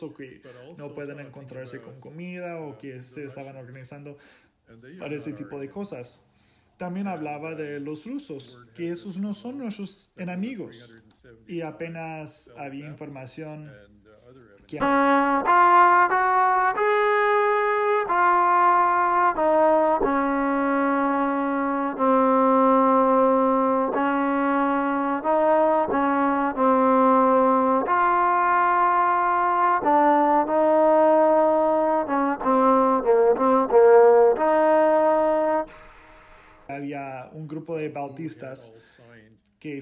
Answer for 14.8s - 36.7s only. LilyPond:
\new Staff \with { instrumentName = "trombone" } { \time 4/4 \tempo 4 = 92 cis'4 f'4 fis'4 gis'4~ | gis'4 f'2 dis'4 | cis'2. c'4~ | c'2 cis'2 |
dis'4 cis'4 c'2 | f'2. d'4 | dis'2~ dis'8 cis'8 c'4 | ais8 c'8 ais4 dis'2 | }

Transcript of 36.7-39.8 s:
había un grupo de bautistas que